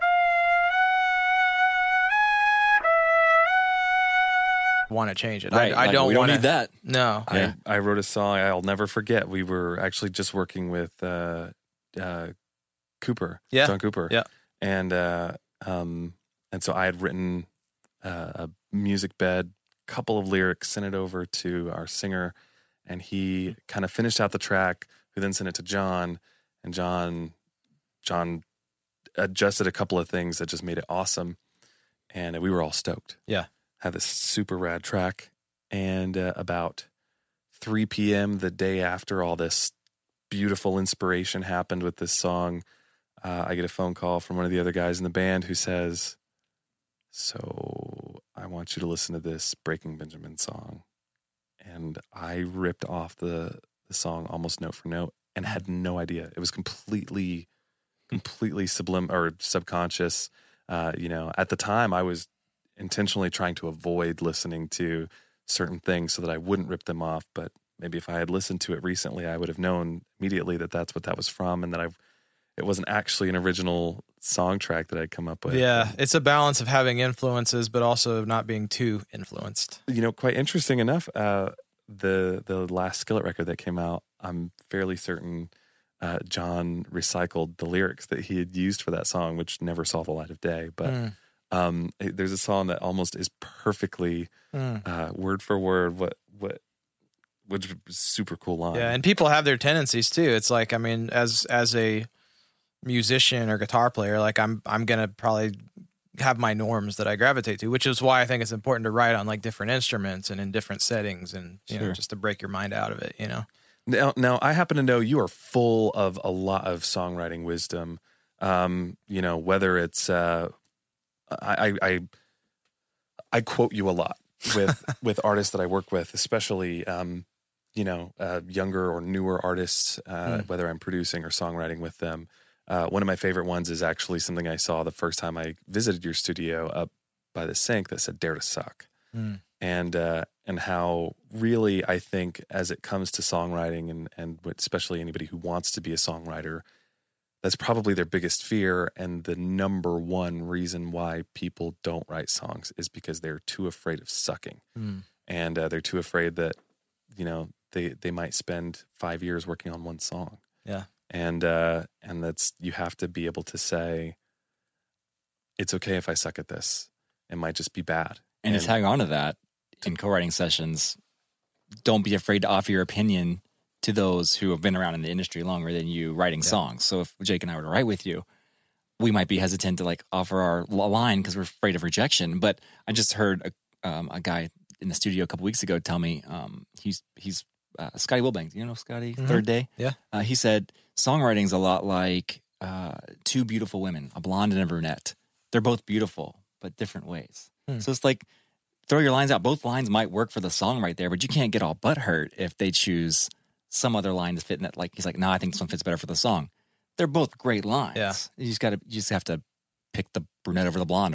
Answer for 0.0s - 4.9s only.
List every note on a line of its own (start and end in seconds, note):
0.00 0.70 F5
0.70 2.09 F#5
2.09 2.79 G#5
2.83 3.45 E5
3.45 4.85 F#5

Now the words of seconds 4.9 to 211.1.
want to change it. Right, I, I like, don't we don't want need that. No, Yeah. I, I wrote a song I'll never forget. We were actually just working with uh, uh, Cooper, Yeah. John Cooper, Yeah. and uh, um, and so I had written uh, a music bed, couple of lyrics, sent it over to our singer, and he kind of finished out the track. Who then sent it to John, and John, John adjusted a couple of things that just made it awesome, and we were all stoked yeah, had this super rad track. And uh, about 3 p.m. the day after all this beautiful inspiration happened with this song, uh, I get a phone call from one of the other guys in the band who says, So I want you to listen to this Breaking Benjamin song. And I ripped off the, the song almost note for note and had no idea. It was completely, completely sublim or subconscious. Uh, you know, at the time I was intentionally trying to avoid listening to certain things so that I wouldn't rip them off. But maybe if I had listened to it recently, I would have known immediately that that's what that was from, and that I it wasn't actually an original song track that I'd come up with. yeah. It's a balance of having influences, but also of not being too influenced. you know, quite interesting enough. Uh, the the last Skillet record that came out, I'm fairly certain uh, John recycled the lyrics that he had used for that song, which never saw the light of day. But Mm. um, it- there's a song that almost is perfectly Mm. uh, word for word what what which super cool line. Yeah, and people have their tendencies too. It's like, I mean, as as a musician or guitar player, like I'm I'm gonna probably have my norms that I gravitate to, which is why I think it's important to write on like different instruments and in different settings, and you know, just to break your mind out of it. You know. Now, now I happen to know you are full of a lot of songwriting wisdom. Um, you know, whether it's uh, I, I I I quote you a lot with with artists that I work with, especially um, you know uh, younger or newer artists. Uh, Whether I'm producing or songwriting with them, uh, one of my favorite ones is actually something I saw the first time I visited your studio up by the sink that said "Dare to Suck." and uh, and how really I think as it comes to songwriting and and especially anybody who wants to be a songwriter, that's probably their biggest fear. And the number one reason why people don't write songs is because they're too afraid of sucking, and uh, they're too afraid that you know they they might spend five years working on one song. Yeah. and uh and that's you have to be able to say it's okay if i suck at this. It might just be bad. And, to tag on to that in co-writing sessions, don't be afraid to offer your opinion to those who have been around in the industry longer than you writing songs. So if Jake and I were to write with you, we might be hesitant to like offer our line because we're afraid of rejection. But I just heard a, um, a guy in the studio a couple weeks ago tell me um, he's he's uh, Scotty Wilbanks. You know Scotty, Third Day. Yeah. Uh, he said songwriting's a lot like uh, two beautiful women, a blonde and a brunette. They're both beautiful, but different ways. So it's like throw your lines out. Both lines might work for the song right there, but you can't get all butt hurt if they choose some other line to fit in that. Like he's like, no, I think this one fits better for the song. They're both great lines. Yeah. You just got to, you just have to pick the brunette over the blonde